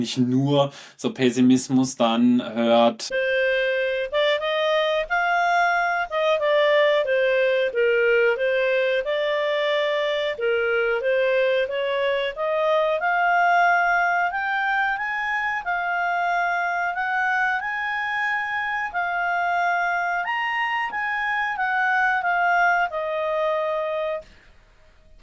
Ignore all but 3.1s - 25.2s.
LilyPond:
\new Staff \with { instrumentName = "clarinet" } { \time 4/4 \tempo 4 = 91 c''4. d''8 dis''4 f''4~ | f''8 dis''8 d''4 c''4 ais'4 | c''4 d''2 ais'4 | c''4 cis''4 dis''4 f''4~ |
f''4 g''4 gis''4 f''4~ | f''4 fis''4 gis''2 | f''2 ais''4 gis''4 | fis''4 f''4 dis''2 | }